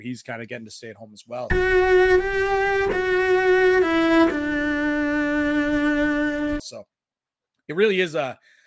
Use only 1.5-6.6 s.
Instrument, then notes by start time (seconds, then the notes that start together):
cello
1.50 F#4
2.19 G4
2.92 F#4
3.82 E4
4.30 D4